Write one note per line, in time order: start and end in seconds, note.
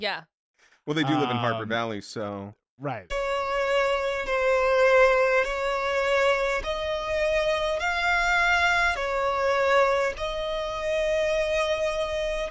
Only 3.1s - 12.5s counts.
3.10 4.26 C#5
4.26 5.44 C5
5.44 6.62 C#5
6.63 7.80 D#5
7.80 8.95 F5
8.95 10.13 C#5
10.17 12.50 D#5